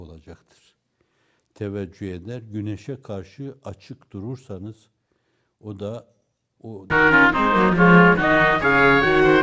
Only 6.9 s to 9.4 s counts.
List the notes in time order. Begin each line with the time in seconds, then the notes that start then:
6.90 D#3 D#4 F#4 A#4
7.09 C#4 F4
7.31 G#3 C4 D#4 C5
7.52 F#3 A#3
7.72 F3 G#3 F4 C#5
8.16 D#3 D#4 F#4 D#5
8.60 C#3 G#4 C#5 F5
9.01 D#3 F#4 F#5
9.23 C5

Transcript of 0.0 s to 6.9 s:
olacaktır. Teveccüh eder, güneşe karşı açık durursanız o da o